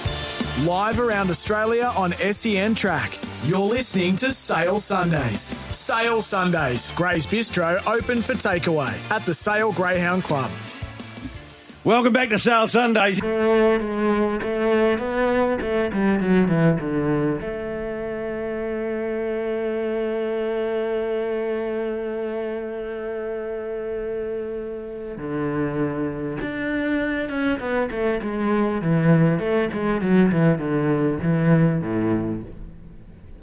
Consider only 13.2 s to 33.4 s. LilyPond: \new Staff \with { instrumentName = "cello" } { \time 4/4 \tempo 4 = 100 a4 gis4 a4 b4 | a8 g8 fis8 e8 d4 a4~ | a1~ | a1~ |
a1 | d2 d'4. cis'8 | b8 a8 gis4 e4 a8 gis8 | fis8 e8 d4 e4 a,4 | }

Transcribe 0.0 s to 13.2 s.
Live around Australia on SEN Track. You're listening to Sale Sundays. Sale Sundays. Gray's Bistro open for takeaway at the Sale Greyhound Club. Welcome back to Sale Sundays.